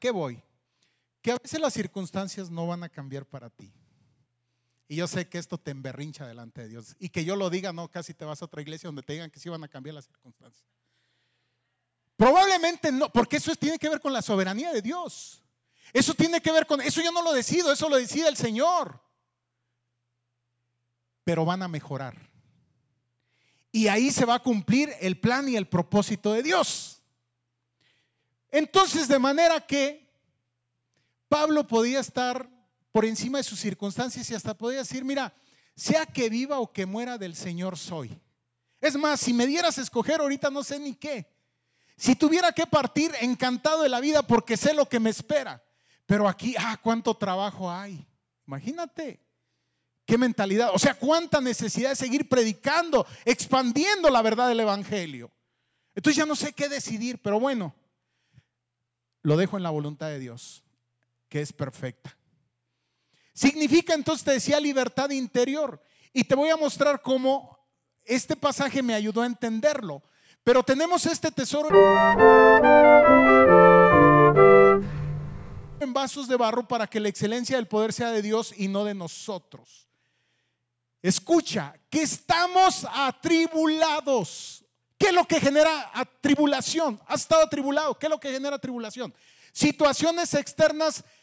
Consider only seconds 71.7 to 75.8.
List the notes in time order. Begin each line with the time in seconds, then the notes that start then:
71.70 G3 G4 D5 A#5
71.93 E5
72.16 A3 C4 F5 A5
72.37 E5
72.57 B3 D4 D5 G5
72.83 F5
73.02 C4 E4 E5
73.25 G4 C5
73.46 F3 A4 D5
73.90 D3 F4 B4
74.15 A4
74.34 G3 G4 B4 E5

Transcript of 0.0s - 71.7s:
qué voy? Que a veces las circunstancias no van a cambiar para ti. Y yo sé que esto te emberrincha delante de Dios. Y que yo lo diga, no, casi te vas a otra iglesia donde te digan que sí van a cambiar las circunstancias. Probablemente no, porque eso tiene que ver con la soberanía de Dios. Eso tiene que ver con, eso yo no lo decido, eso lo decide el Señor. Pero van a mejorar. Y ahí se va a cumplir el plan y el propósito de Dios. Entonces, de manera que Pablo podía estar por encima de sus circunstancias y hasta podía decir, mira, sea que viva o que muera del Señor soy. Es más, si me dieras a escoger ahorita no sé ni qué. Si tuviera que partir encantado de la vida porque sé lo que me espera. Pero aquí, ah, cuánto trabajo hay. Imagínate. Qué mentalidad. O sea, cuánta necesidad de seguir predicando, expandiendo la verdad del Evangelio. Entonces ya no sé qué decidir, pero bueno, lo dejo en la voluntad de Dios, que es perfecta. Significa entonces, te decía, libertad interior. Y te voy a mostrar cómo este pasaje me ayudó a entenderlo. Pero tenemos este tesoro